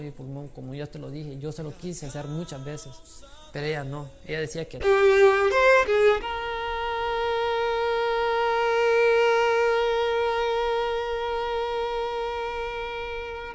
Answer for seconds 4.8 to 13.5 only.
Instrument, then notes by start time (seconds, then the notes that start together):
violin
4.82 G4
5.50 C5
5.86 G#4
6.21 A#4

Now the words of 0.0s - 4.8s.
mi pulmón, como ya te lo dije, yo se lo quise hacer muchas veces, pero ella no, ella decía que